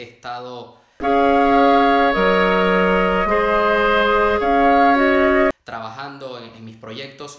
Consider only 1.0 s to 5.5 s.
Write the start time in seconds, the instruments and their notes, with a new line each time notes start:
1.00 bassoon C#4, clarinet G#4, oboe C#5, flute F5
2.13 bassoon F#3, clarinet A#4, flute D#5
3.25 bassoon G#3, clarinet G#4, oboe C5
4.39 bassoon C#4, oboe C#5, flute F5
4.95 clarinet F#4, flute D#5